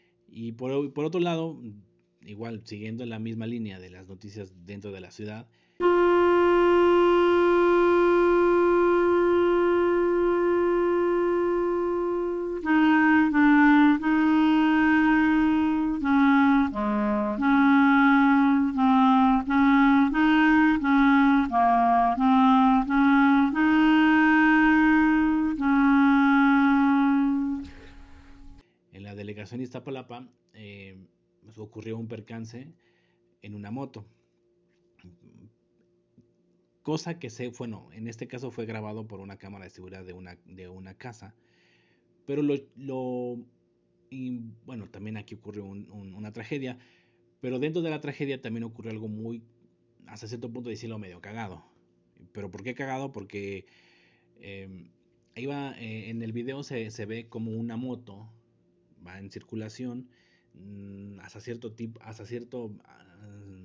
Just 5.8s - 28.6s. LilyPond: \new Staff \with { instrumentName = "clarinet" } { \time 4/4 \tempo 4 = 88 f'1~ | f'1~ | f'2 dis'4 d'4 | dis'2. cis'4 |
gis4 cis'2 c'4 | cis'4 dis'4 cis'4 ais4 | c'4 cis'4 dis'2~ | dis'4 cis'2. | }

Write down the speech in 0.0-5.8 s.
Y por, otro lado, igual siguiendo la misma línea de las noticias dentro de la ciudad,